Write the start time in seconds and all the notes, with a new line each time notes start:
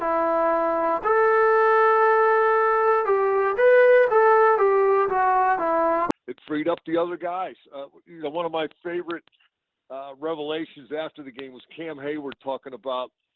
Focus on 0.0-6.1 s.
0.00 E4
1.03 A4
3.05 G4
3.56 B4
4.10 A4
4.58 G4
5.09 F#4
5.58 E4